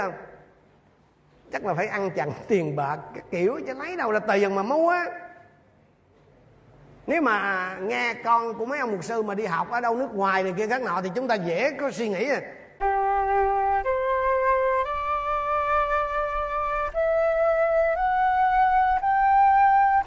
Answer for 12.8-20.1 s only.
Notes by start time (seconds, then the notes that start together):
12.80 G4
13.83 C5
14.84 D5
16.93 E5
17.95 F#5
19.01 G5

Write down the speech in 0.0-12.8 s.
không? Chắc là phải ăn chặn tiền bạc các kiểu, chứ lấy đâu là tiền mà mua nếu mà nghe con của mấy ông mục sư mà đi học ở đâu nước ngoài này kia khác nọ thì chúng ta dễ có suy nghĩ à.